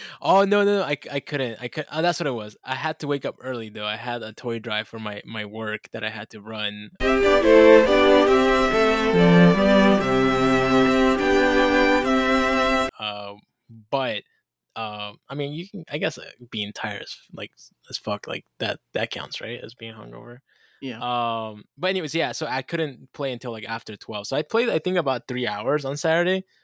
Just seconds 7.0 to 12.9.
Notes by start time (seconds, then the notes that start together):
7.00 C4 G4 E5
7.22 B3 D4 D5
7.40 A3 E4 A4 C5
7.85 B3 D4 G4 D5
8.27 C4 E5
8.71 A3 A4
9.12 F3 D5
9.54 G3 B3 G4
9.99 C3 C4 E5
10.86 C4
11.18 B3 D4 G5
12.02 C4 E5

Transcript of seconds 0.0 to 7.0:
Oh no, no, no I, I couldn't. I could. Oh, that's what it was. I had to wake up early though. I had a toy drive for my my work that I had to run.